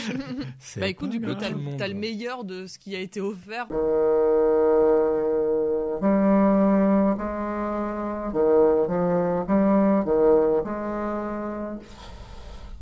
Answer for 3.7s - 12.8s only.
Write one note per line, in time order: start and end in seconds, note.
3.70 6.00 D#3
6.00 7.16 G3
7.17 8.32 G#3
8.32 8.87 D#3
8.87 9.45 F3
9.46 10.04 G3
10.05 10.62 D#3
10.63 11.79 G#3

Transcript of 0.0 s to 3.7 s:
Bah écoute, du coup, t'as le t'as le meilleur de ce qui a été offert